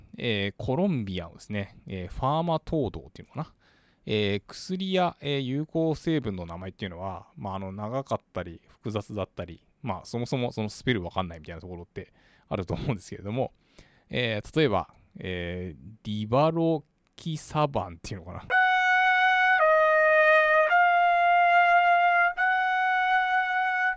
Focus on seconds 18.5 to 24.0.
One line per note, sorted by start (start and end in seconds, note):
18.50 19.59 F#5
19.59 20.68 D#5
20.69 22.33 F5
22.36 23.96 F#5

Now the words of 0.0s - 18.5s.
えコロンビアンですね、えファーマトードっていうのかな。え、薬や、え、有効成分の名前っていうのは、まあ、あの長かったり複雑だったり、まあ、そもそもそのスペルわかんないみたいなところってあると思うんですけれども、え、例えば、えー、リバロキサバンっていうのかな。